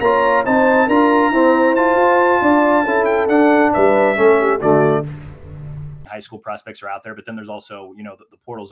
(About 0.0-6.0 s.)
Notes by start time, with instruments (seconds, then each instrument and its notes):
0.00 tuba A#3, trombone F4, horn C#5, trumpet A#5
0.45 tuba C4, trombone D#4, horn C5, trumpet A5
0.86 tuba D4, trombone F4, horn A#4, trumpet A#5
1.30 trombone C4, tuba E4, horn C5
1.75 trombone F4, trumpet A5
1.96 tuba F4
2.41 tuba D4, horn D5
2.83 tuba C#4, trombone E4, horn A4
3.04 trumpet G5
3.28 tuba D4, trombone D4, trumpet F#5
3.73 tuba G3, horn B4, trumpet E5
4.16 tuba A3, trombone C#4, horn A4
4.39 horn G4
4.58 tuba D3, trombone A3, horn F#4, trumpet D5